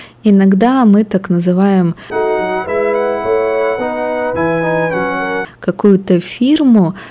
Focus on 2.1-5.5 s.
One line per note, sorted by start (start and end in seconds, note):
2.10 2.38 A3
2.10 2.66 D#4
2.10 2.64 F#4
2.10 2.67 F#5
2.38 2.66 F#3
2.64 3.23 G#3
2.64 3.78 E4
2.64 3.20 B4
2.64 2.94 E5
2.94 4.34 F#5
3.22 3.77 A3
3.22 3.78 C#5
3.77 4.33 B3
3.77 4.35 D#4
3.77 5.18 B4
4.34 4.90 E3
4.34 4.62 E4
4.34 4.91 G#5
4.62 4.90 D#4
4.90 5.45 F#3
4.90 5.45 C#4
4.90 5.45 F#5
5.18 5.45 A#4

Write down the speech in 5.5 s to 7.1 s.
какую-то фирму,